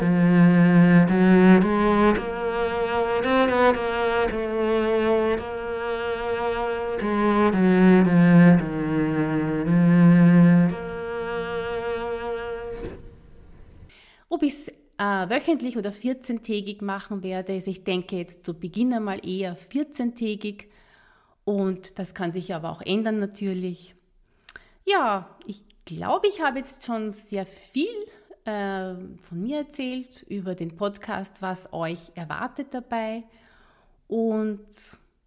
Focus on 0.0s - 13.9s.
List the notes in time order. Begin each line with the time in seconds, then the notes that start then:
0.00 F3
1.09 F#3
1.62 G#3
2.17 A#3
3.23 C4
3.49 B3
3.74 A#3
4.31 A3
5.38 A#3
7.01 G#3
7.52 F#3
8.05 F3
8.60 D#3
9.65 F3
10.69 A#3